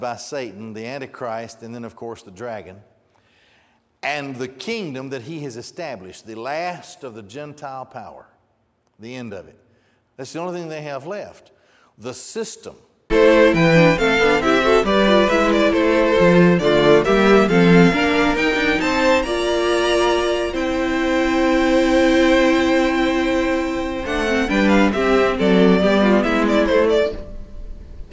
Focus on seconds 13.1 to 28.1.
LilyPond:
<<
  \new Staff \with { instrumentName = "violin" } { \time 4/4 \tempo 4 = 137 c''4 g''4 f''4 e''4 | d''4 e''8 d''8 c''2 | d''4 e''4 f''2 | g''4 a''4 ais''2~ |
ais''4 g''2.~ | g''1~ | g''4 fis''4 g''8 f''8 e''4 | d''2 e''8 d''8 c''8 d''8 | }
  \new Staff \with { instrumentName = "violin" } { \time 4/4 a'4 b'4 a'4 g'8 a'8 | b'2 a'2 | f'4 g'4 a'4 ais'4~ | ais'4 c''4 d''2~ |
d''4 c''2.~ | c''1~ | c''2 b'4 g'4 | a'4 g'8 f'8 e'2 | }
  \new Staff \with { instrumentName = "viola" } { \time 4/4 e'4. d'8 c'8 d'8 e'8 fis'8 | g'8 f'8 e'2 f'4 | a4 ais4 c'4 d'4 | dis'2 f'2~ |
f'4 e'2.~ | e'1~ | e'4 d'8 c'8 d'4 c'4~ | c'4 b2 a4 | }
  \new Staff \with { instrumentName = "cello" } { \time 4/4 a4 e4 a8 b8 c'4 | g4 gis4 a4 f4 | d4 g4 f4 ais4 | dis'8 d'8 c'4 ais2~ |
ais4 c'2.~ | c'1~ | c'4 a4 g4 c'4 | fis4 g4 gis4 a4 | }
>>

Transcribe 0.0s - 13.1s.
by Satan, the Antichrist, and then, of course, the dragon, and the kingdom that he has established, the last of the Gentile power, the end of it. That's the only thing they have left. The system,